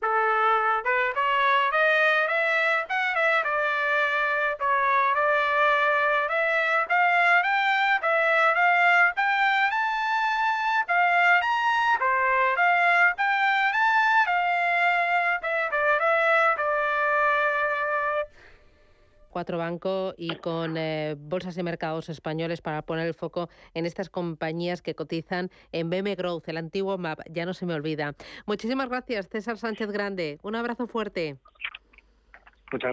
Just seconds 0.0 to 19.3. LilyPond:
\new Staff \with { instrumentName = "trumpet" } { \time 4/4 \tempo 4 = 105 a'4. b'8 cis''4 dis''4 | e''4 fis''8 e''8 d''2 | cis''4 d''2 e''4 | f''4 g''4 e''4 f''4 |
g''4 a''2 f''4 | ais''4 c''4 f''4 g''4 | a''4 f''2 e''8 d''8 | e''4 d''2. | }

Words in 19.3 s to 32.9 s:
4 Banco y con eh, bolsas y mercados españoles para poner el foco en estas compañías que cotizan en BM Growth, el antiguo MAP, ya no se me olvida. Muchísimas gracias, César Sánchez Grande. Un abrazo fuerte. Muchas